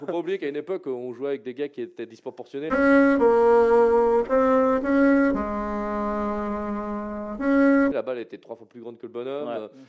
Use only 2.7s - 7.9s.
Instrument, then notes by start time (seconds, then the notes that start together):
bassoon
2.70 C#4
3.19 A#3
4.28 C4
4.82 C#4
5.33 G#3
7.38 C#4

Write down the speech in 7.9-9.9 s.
La balle était trois fois plus grande que le bonhomme. Ouais. Euh,